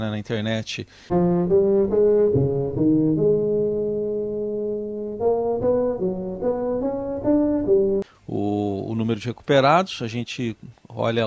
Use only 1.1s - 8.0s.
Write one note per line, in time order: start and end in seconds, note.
1.10 1.48 F3
1.48 1.89 G3
1.90 2.31 G#3
2.34 2.75 C#3
2.76 3.16 D#3
3.16 5.20 G#3
5.20 5.60 A#3
5.61 5.99 B3
5.99 6.39 F#3
6.42 6.81 B3
6.81 7.21 C#4
7.24 7.65 D4
7.66 8.02 G3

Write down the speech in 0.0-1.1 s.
né, na internet,